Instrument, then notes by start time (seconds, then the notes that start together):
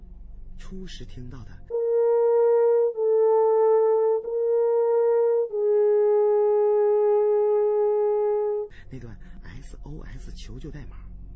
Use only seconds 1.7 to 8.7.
horn
1.70 A#4
2.94 A4
4.23 A#4
5.49 G#4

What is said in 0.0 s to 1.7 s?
：“初时听到的